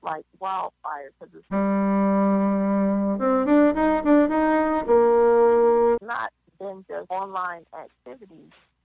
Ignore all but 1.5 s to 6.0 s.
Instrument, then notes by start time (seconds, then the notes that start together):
bassoon
1.50 G3
3.18 C4
3.45 D4
3.74 D#4
4.04 D4
4.28 D#4
4.86 A#3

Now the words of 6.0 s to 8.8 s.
not been just online activities